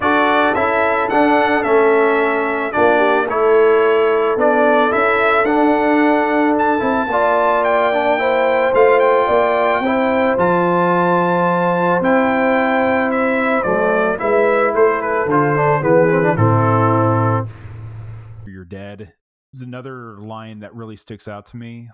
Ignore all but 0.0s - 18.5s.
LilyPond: <<
  \new Staff \with { instrumentName = "trumpet" } { \time 4/4 \tempo 4 = 110 d''4 e''4 fis''4 e''4~ | e''4 d''4 cis''2 | d''4 e''4 fis''2 | a''2 g''2 |
f''8 g''2~ g''8 a''4~ | a''2 g''2 | e''4 d''4 e''4 c''8 b'8 | c''4 b'4 a'2 | }
  \new Staff \with { instrumentName = "horn" } { \time 4/4 a'1~ | a'4 f'8 g'8 a'2~ | a'1~ | a'4 d''2 c''4~ |
c''4 d''4 c''2~ | c''1~ | c''2 b'4 a'4~ | a'4 gis'4 e'2 | }
  \new Staff \with { instrumentName = "trombone" } { \time 4/4 fis'4 e'4 d'4 cis'4~ | cis'4 d'4 e'2 | d'4 e'4 d'2~ | d'8 e'8 f'4. d'8 e'4 |
f'2 e'4 f'4~ | f'2 e'2~ | e'4 a4 e'2 | f'8 d'8 b8 c'16 d'16 c'2 | }
  \new Staff \with { instrumentName = "tuba" } { \time 4/4 d'4 cis'4 d'4 a4~ | a4 ais4 a2 | b4 cis'4 d'2~ | d'8 c'8 ais2. |
a4 ais4 c'4 f4~ | f2 c'2~ | c'4 fis4 gis4 a4 | d4 e4 a,2 | }
>>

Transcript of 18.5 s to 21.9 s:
you're dead. There's another line that really sticks out to me.